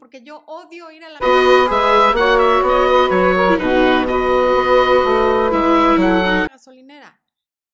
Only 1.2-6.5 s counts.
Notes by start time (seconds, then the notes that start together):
1.20 B3 F#4 B4 D#5
1.66 G#3 G#4 E5
2.12 A#3 C#5 F#5
2.19 F#4
2.38 E5
2.62 B3
2.68 D#5
2.89 B4
3.10 F#3 C#5
3.35 A#4
3.49 E4
3.57 B2 D#4 F#4 B4
4.07 F#4 B4 D#5
4.55 B3
5.04 A3
5.50 G#3 E4 E5
5.96 F#3 A4 F#5
6.25 D#4